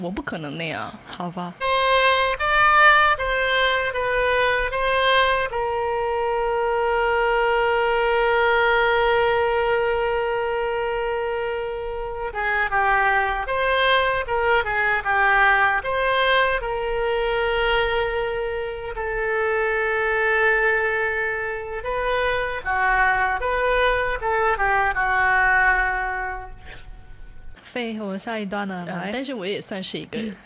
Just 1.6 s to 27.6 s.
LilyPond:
\new Staff \with { instrumentName = "oboe" } { \time 4/4 \tempo 4 = 77 c''4 d''4 c''4 b'4 | c''4 ais'2.~ | ais'1~ | ais'4.~ ais'16 gis'8 g'4 c''8.~ |
c''16 ais'8 gis'8 g'4 c''4 ais'8.~ | ais'2~ ais'16 a'4.~ a'16~ | a'2 b'4 fis'4 | b'4 a'8 g'8 fis'2 | }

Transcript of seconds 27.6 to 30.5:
飞，我们下一段呢？来，但是我也算是一个